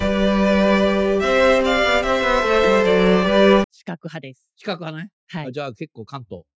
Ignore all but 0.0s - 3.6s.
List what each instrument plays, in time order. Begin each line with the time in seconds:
0.00 cello G3, viola G4, violin B4 D5
1.19 cello C4, violin C5 E5
1.64 violin D5 F5
1.84 cello B3
2.02 cello C4, violin C5 E5
2.23 cello B3
2.41 cello A3, viola A4
2.65 cello G3
2.84 cello F#3, violin D5
3.22 cello G3, viola G4, violin B4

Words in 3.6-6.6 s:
四角派です。四角派ね。はい。あじゃあ結構関東。